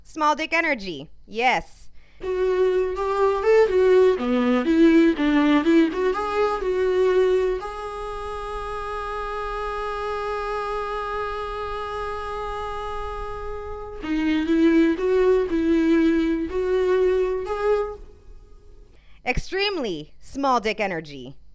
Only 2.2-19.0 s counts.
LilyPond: \new Staff \with { instrumentName = "viola" } { \time 4/4 \tempo 4 = 122 fis'4. g'4 a'8 fis'4 | b4 e'4 d'4 e'8 fis'8 | gis'4 fis'2 gis'4~ | gis'1~ |
gis'1~ | gis'1 | dis'4 e'4 fis'4 e'4~ | e'4 fis'2 gis'4 | }